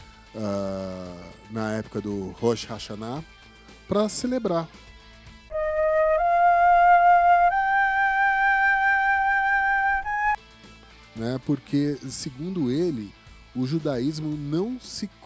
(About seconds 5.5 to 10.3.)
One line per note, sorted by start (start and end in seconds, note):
5.50 6.17 D#5
6.17 7.49 F5
7.49 10.02 G5
10.04 10.35 G#5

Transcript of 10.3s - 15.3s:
né? Porque segundo ele o judaísmo não se